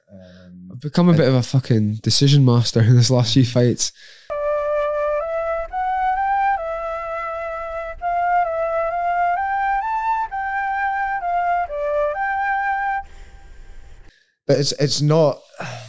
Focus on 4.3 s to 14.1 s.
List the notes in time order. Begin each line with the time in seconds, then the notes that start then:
4.30 D5
5.20 E5
5.70 F#5
6.15 G5
6.56 E5
8.00 F5
8.44 E5
8.90 F5
9.36 G5
9.81 A5
10.30 G5
11.20 F5
11.68 D5
12.14 G5